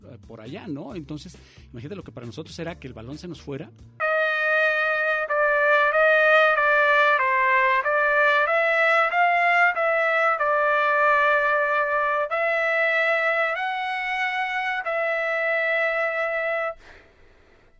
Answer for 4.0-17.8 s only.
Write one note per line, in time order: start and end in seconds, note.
4.00 5.28 D#5
5.29 5.92 D5
5.92 6.55 D#5
6.55 7.19 D5
7.19 7.82 C5
7.84 8.47 D5
8.47 9.10 E5
9.11 9.74 F5
9.75 10.39 E5
10.39 12.29 D5
12.29 13.55 E5
13.55 14.83 F#5
14.84 16.76 E5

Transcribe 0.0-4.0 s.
eh, por allá, ¿no? Entonces, imagínate lo que para nosotros era que el balón se nos fuera